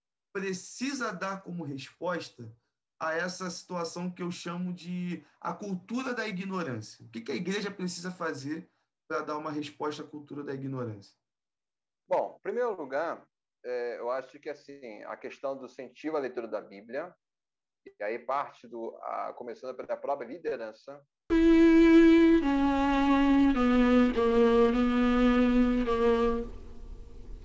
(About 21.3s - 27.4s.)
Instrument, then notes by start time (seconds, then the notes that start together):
viola
21.30 E4
22.42 C#4
23.55 B3
24.16 A#3
24.73 B3
25.86 A#3